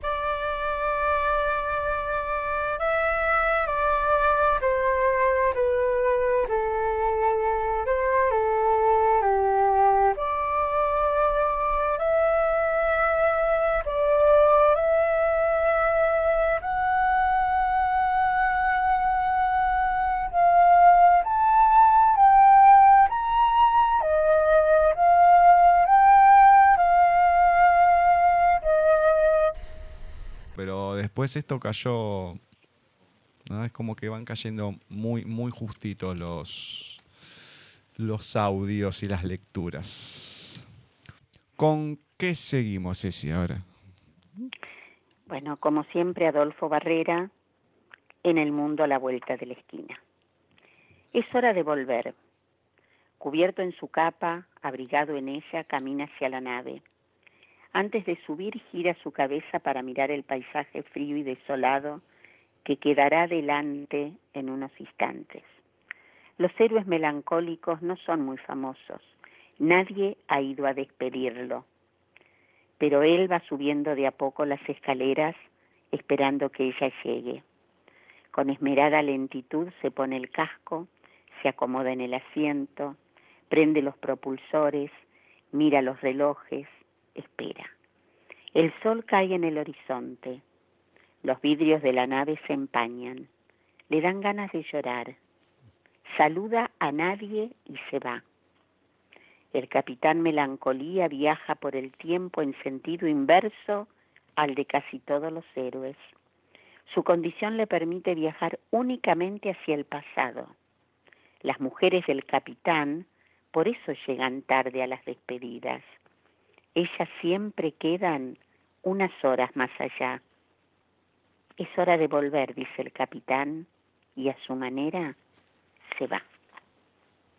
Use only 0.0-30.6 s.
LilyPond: \new Staff \with { instrumentName = "flute" } { \time 4/4 \tempo 4 = 65 d''2. e''4 | d''4 c''4 b'4 a'4~ | a'8 c''8 a'4 g'4 d''4~ | d''4 e''2 d''4 |
e''2 fis''2~ | fis''2 f''4 a''4 | g''4 ais''4 dis''4 f''4 | g''4 f''2 dis''4 | }